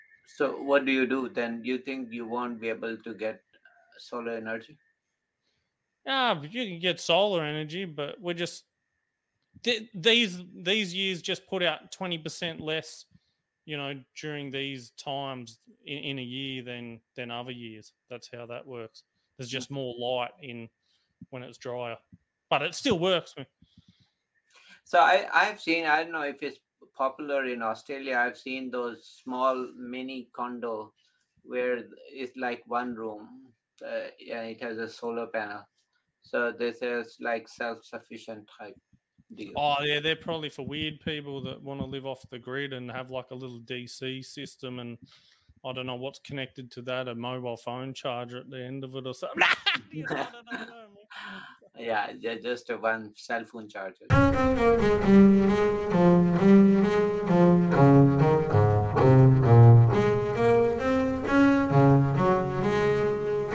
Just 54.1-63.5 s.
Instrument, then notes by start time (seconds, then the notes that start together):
double bass
54.10 C#4
54.33 C4
54.56 A#3
54.80 G#3
55.04 G3
55.47 G#3
55.92 F3
56.39 G3
56.82 G#3
57.27 F3
57.75 C#3
58.20 D#3
58.51 G#2
59.00 C3
59.44 A#2
59.93 G#3
60.35 A#3
60.79 C4
61.27 C#4
61.70 C#3
62.16 F#3
62.61 G#3